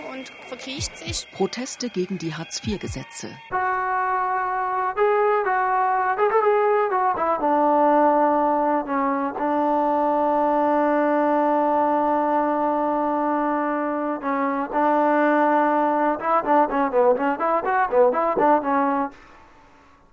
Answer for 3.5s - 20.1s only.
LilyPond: \new Staff \with { instrumentName = "trombone" } { \time 4/4 \tempo 4 = 123 fis'2. gis'4 | fis'4. gis'16 a'16 gis'4 fis'8 e'8 | d'2. cis'4 | d'1~ |
d'1~ | d'2 cis'4 d'4~ | d'2 e'8 d'8 cis'8 b8 | cis'8 e'8 fis'8 b8 e'8 d'8 cis'4 | }